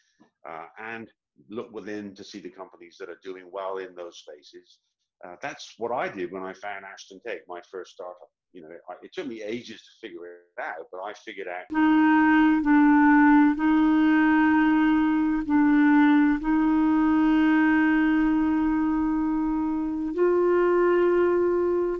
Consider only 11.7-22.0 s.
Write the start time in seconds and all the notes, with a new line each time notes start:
11.70 D#4
12.61 D4
13.55 D#4
15.45 D4
16.40 D#4
20.13 F4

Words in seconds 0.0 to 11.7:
Uh, and look within to see the companies that are doing well in those spaces. Uh, that's what I did when I found Ashton Tate, my first startup. You know, it, it, took me ages to figure it out, but I figured out